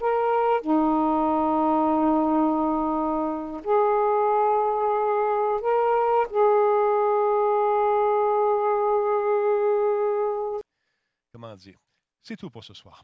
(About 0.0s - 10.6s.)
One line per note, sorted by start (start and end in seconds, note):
0.00 0.61 A#4
0.61 3.61 D#4
3.63 5.60 G#4
5.60 6.27 A#4
6.29 10.61 G#4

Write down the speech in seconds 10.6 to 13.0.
comment dire? C'est tout pour ce soir.